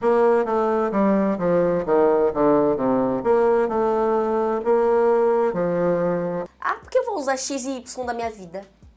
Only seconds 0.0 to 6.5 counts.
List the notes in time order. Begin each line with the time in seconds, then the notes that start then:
0.01 A#3
0.45 A3
0.91 G3
1.38 F3
1.85 D#3
2.33 D3
2.76 C3
3.23 A#3
3.68 A3
4.64 A#3
5.53 F3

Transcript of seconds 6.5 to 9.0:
Ah, por que eu vou usar X e Y da minha vida?